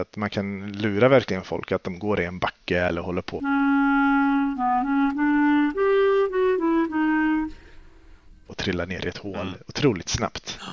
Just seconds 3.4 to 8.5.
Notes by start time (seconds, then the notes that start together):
3.40 C#4
4.56 B3
4.82 C#4
5.14 D4
5.74 G4
6.29 F#4
6.57 E4
6.88 D#4